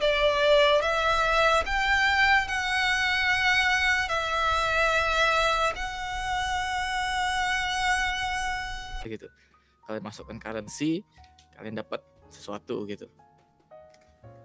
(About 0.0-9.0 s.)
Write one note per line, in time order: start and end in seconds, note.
0.00 0.81 D5
0.81 1.64 E5
1.65 2.47 G5
2.47 4.08 F#5
4.08 5.72 E5
5.75 9.04 F#5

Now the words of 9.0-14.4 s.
gitu. Kalian masukkan currency kalian dapat sesuatu gitu.